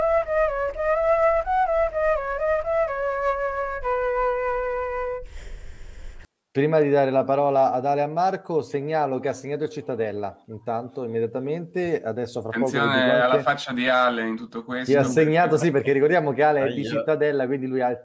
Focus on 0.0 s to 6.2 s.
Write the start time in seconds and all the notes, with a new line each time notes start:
0.00 E5
0.25 D#5
0.48 C#5
0.75 D#5
0.95 E5
1.44 F#5
1.66 E5
1.92 D#5
2.15 C#5
2.38 D#5
2.63 E5
2.87 C#5
3.82 B4